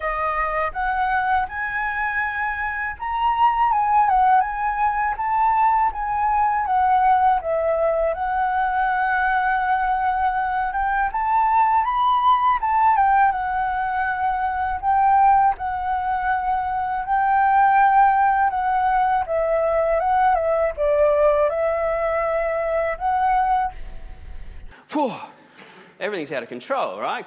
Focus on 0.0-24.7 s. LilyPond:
\new Staff \with { instrumentName = "flute" } { \time 4/4 \tempo 4 = 81 dis''4 fis''4 gis''2 | ais''4 gis''8 fis''8 gis''4 a''4 | gis''4 fis''4 e''4 fis''4~ | fis''2~ fis''8 g''8 a''4 |
b''4 a''8 g''8 fis''2 | g''4 fis''2 g''4~ | g''4 fis''4 e''4 fis''8 e''8 | d''4 e''2 fis''4 | }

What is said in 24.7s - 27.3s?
whew, everything's out of control, right?